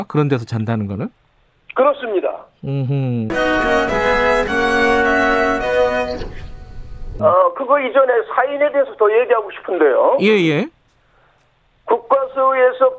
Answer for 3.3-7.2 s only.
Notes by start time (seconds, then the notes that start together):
3.30 B3 D#4 F#4 D#5
3.60 A#3 C#4
3.88 G#3 B3 G#4 E5
4.46 A#3 C#4 F#4 F#5
5.05 E5
5.60 B3 D#5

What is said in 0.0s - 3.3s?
그런 데서 잔다는 거는? 그렇습니다. 음.